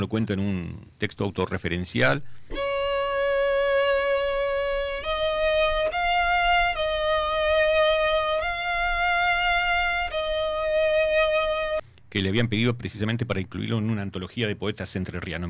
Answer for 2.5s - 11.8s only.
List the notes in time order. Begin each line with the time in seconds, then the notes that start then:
2.54 C#5
5.04 D#5
5.91 F5
6.75 D#5
8.41 F5
10.11 D#5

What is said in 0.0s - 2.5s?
lo cuenta en un texto autorreferencial